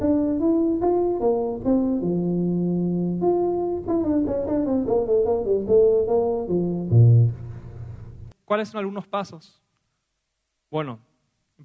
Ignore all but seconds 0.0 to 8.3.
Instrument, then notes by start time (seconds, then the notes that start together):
tuba
0.00 D4
0.39 E4
0.81 F4
1.20 A#3
1.64 C4
2.01 F3
3.21 F4
3.88 E4
4.04 D4
4.26 C#4
4.47 D4
4.65 C4
4.86 A#3
5.06 A3
5.25 A#3
5.45 G3
5.67 A3
6.07 A#3
6.48 F3
6.90 A#2